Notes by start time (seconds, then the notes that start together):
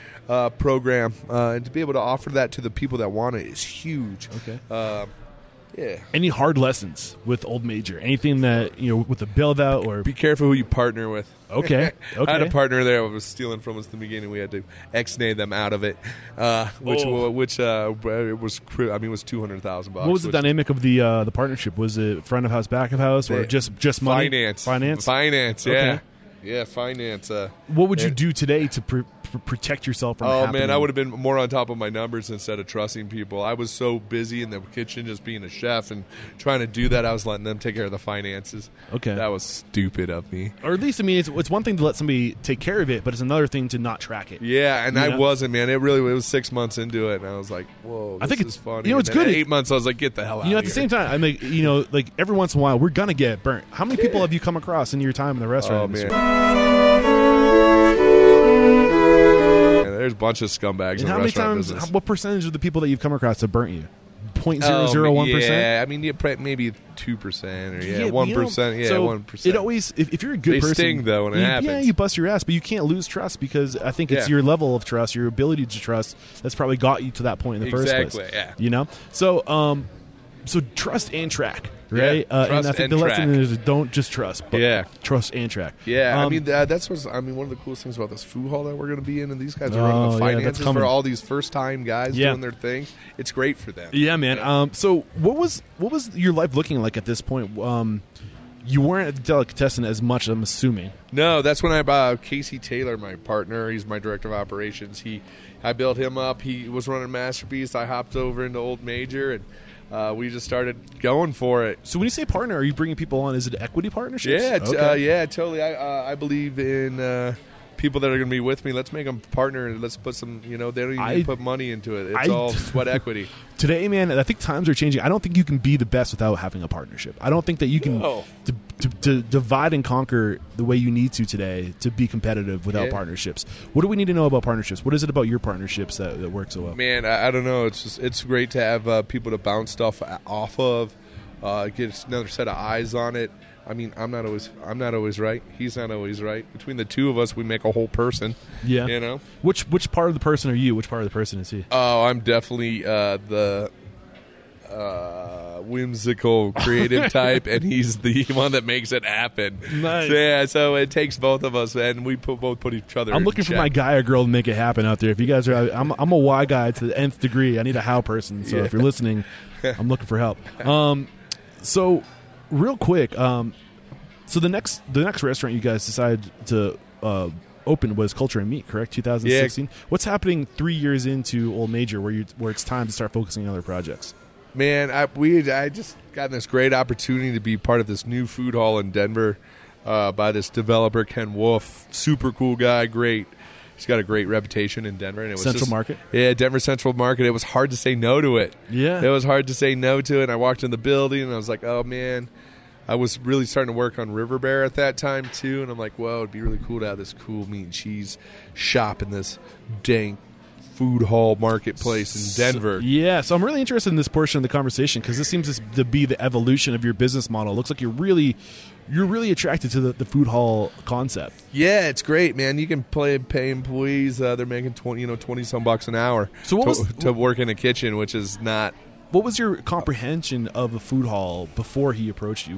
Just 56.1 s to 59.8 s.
56.10 G#3 B3 B4 E5
56.54 D5
57.01 A3 C#4 C#5
57.50 E4 A4
57.95 D3 F#4 B4
58.42 B3
58.87 E3 E4 G#4
59.37 D4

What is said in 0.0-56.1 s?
uh, program, uh, and to be able to offer that to the people that want it is huge. Okay. Uh, yeah. any hard lessons with Old Major? Anything that you know with the build out or Be careful who you partner with. Okay, Okay. I had a partner there who was stealing from us in the beginning. We had to ex-nay them out of it, uh, which Oh. which uh, it was I mean it was two hundred thousand bucks. what was the dynamic of the uh, the partnership? Was it front of house, back of house, or just just money? Finance, finance. finance. Yeah, Okay. yeah, finance. Uh, What would you do today to pr- pr- protect yourself from? Oh happening? man, I would have been more on top of my numbers instead of trusting people. I was so busy in the kitchen, just being a chef and trying to do that. I was letting them take care of the finances. Okay. that was stupid of me. or at least I mean, it's, it's one thing to let somebody take care of it, but it's another thing to not track it. Yeah, and You I know? wasn't, man. It really it was six months into it, and I was like, "Whoa, I think is it's- funny." you know, it's good. Eight months, I was like, "Get the hell out!" You know, at the here. same time, I mean, you know, like every once in a while, we're gonna get burnt. How many people have you come across in your time in the restaurant Oh industry?